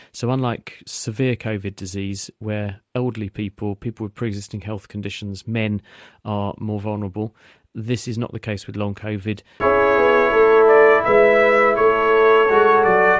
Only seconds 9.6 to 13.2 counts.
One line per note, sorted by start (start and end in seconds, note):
9.60 9.97 C#4
9.60 12.48 E4
9.60 10.31 G#4
9.60 10.67 C#5
9.97 10.32 B3
10.31 11.04 A3
10.31 11.04 A4
10.67 11.03 D5
11.04 11.77 G#3
11.04 11.78 B4
11.04 11.75 E5
11.75 12.50 A3
11.75 13.20 A4
11.75 12.84 C#5
12.49 12.85 G#3
12.49 13.20 F#4
12.84 13.20 F#3
12.84 13.20 D5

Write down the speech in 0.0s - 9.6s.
So, unlike severe COVID disease, where elderly people, people with pre existing health conditions, men are more vulnerable, this is not the case with long COVID.